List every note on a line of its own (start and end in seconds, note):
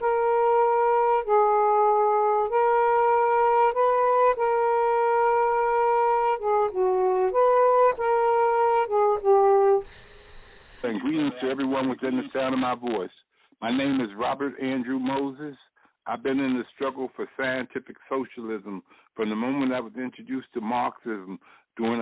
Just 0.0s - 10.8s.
0.00 1.24 A#4
1.24 2.49 G#4
2.49 3.73 A#4
3.73 4.35 B4
4.36 6.38 A#4
6.38 6.70 G#4
6.71 7.31 F#4
7.31 7.94 B4
7.97 8.87 A#4
8.87 9.18 G#4
9.21 9.83 G4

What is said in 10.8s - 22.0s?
and greetings to everyone within the sound of my voice. My name is Robert Andrew Moses. I've been in the struggle for scientific socialism from the moment I was introduced to Marxism during